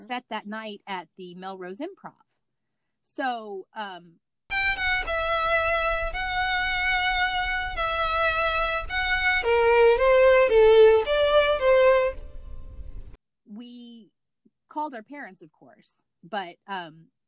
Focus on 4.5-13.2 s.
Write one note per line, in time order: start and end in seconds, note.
4.50 4.76 G5
4.76 5.03 F#5
5.06 6.12 E5
6.12 7.76 F#5
7.76 8.85 E5
8.89 9.43 F#5
9.43 9.97 A#4
9.97 10.49 C5
10.49 11.03 A4
11.06 11.59 D5
11.59 12.14 C5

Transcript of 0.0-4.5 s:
a set that night at the melrose improv so um